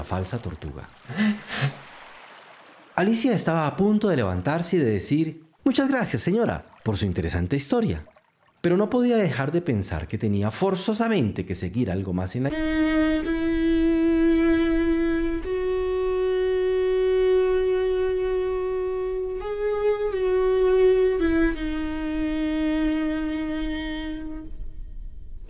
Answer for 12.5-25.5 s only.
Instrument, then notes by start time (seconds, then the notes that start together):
viola
12.50 D#4
13.25 E4
15.43 F#4
19.40 G#4
20.13 F#4
21.20 E4
21.55 D#4